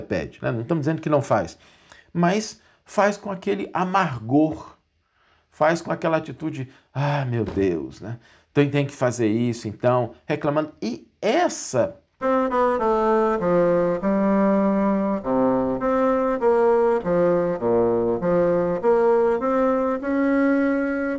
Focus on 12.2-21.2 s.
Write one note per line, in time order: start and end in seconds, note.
12.21 12.50 C4
12.50 12.78 B3
12.78 13.38 A3
13.39 13.99 F3
14.01 15.21 G3
15.22 15.79 C3
15.79 16.39 C4
16.40 17.00 A#3
17.04 17.58 F3
17.58 18.18 A#2
18.21 18.81 F3
18.81 19.39 A#3
19.39 19.99 C4
20.01 21.19 C#4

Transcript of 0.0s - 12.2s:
pede. Né? Não estamos dizendo que não faz, mas faz com aquele amargor, faz com aquela atitude, ah, meu Deus, né? Então tem que fazer isso, então, reclamando. E essa